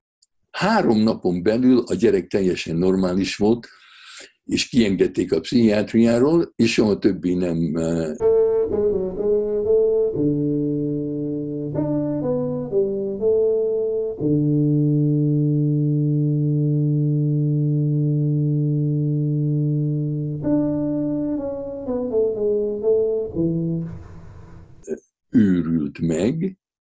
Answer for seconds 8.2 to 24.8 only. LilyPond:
\new Staff \with { instrumentName = "tuba" } { \time 4/4 \tempo 4 = 123 a4 gis8 fis8 gis4 a4 | d2.~ d16 d'8.~ | d'16 b4 g4 a4.~ a16~ | a16 d2.~ d8.~ |
d1~ | d1~ | d4 d'2 cis'4 | b8 a8 gis4 a4 e4 | }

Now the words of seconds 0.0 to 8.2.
három napon belül a gyerek teljesen normális volt, és kiengedték a pszichiátriáról, és soha többi nem